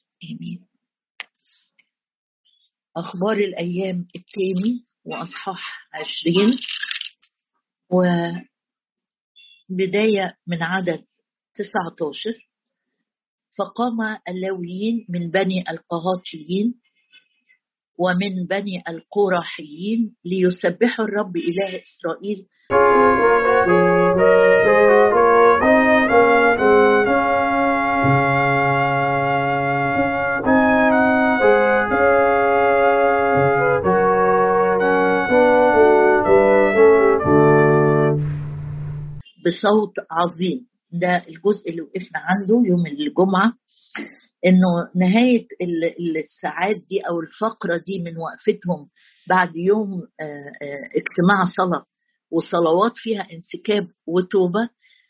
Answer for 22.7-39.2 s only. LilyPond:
<<
  \new Staff \with { instrumentName = "trumpet" } { \time 4/4 \tempo 4 = 124 cis''2. dis''4~ | dis''4 cis''4 dis''4 f''4 | fis''4 f''2.~ | f''1 |
gis''4 fis''2 f''4~ | f''2. cis''4~ | cis''4 fis''2. | e''2 d''2 | }
  \new Staff \with { instrumentName = "horn" } { \time 4/4 gis'4 ais'8 c''8 cis''2 | c''4 ais'4 gis'2~ | gis'1~ | gis'1~ |
gis'2 c''4 cis''4~ | cis''2~ cis''8 b'8 ais'4~ | ais'2 b'4 fis'4 | b'4 a'8 g'8 fis'2 | }
  \new Staff \with { instrumentName = "trombone" } { \time 4/4 f'4. fis'8 gis'4 ais'4 | gis'8 fis'8 f'4 dis'4 cis'4 | c'4 cis'2.~ | cis'1 |
dis'2 gis'2~ | gis'2. fis'4~ | fis'4 cis'4 d'2~ | d'4 cis'4 a2 | }
  \new Staff \with { instrumentName = "tuba" } { \time 4/4 cis'8 c'8 ais4 f4 fis4 | gis4 ais4 c'4 ais4 | gis4 cis'2 cis4~ | cis2. cis'4 |
c'2 gis4 cis'4~ | cis'2 cis4 fis4~ | fis2 b4 a4 | g4 a4 d2 | }
>>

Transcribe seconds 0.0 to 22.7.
آمين. أخبار الأيام الثاني وأصحاح عشرين. وبداية من عدد 19 فقام اللاويين من بني القهاتيين ومن بني القراحيين ليسبحوا الرب إله إسرائيل